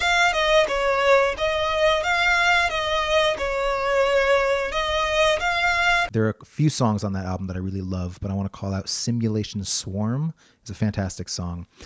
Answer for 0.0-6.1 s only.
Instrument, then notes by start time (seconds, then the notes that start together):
violin
0.00 F5
0.32 D#5
0.67 C#5
1.37 D#5
2.03 F5
2.69 D#5
3.37 C#5
4.71 D#5
5.39 F5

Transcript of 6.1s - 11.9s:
There are a few songs on that album that I really love, but I want to call out Simulation Swarm. It's a fantastic song.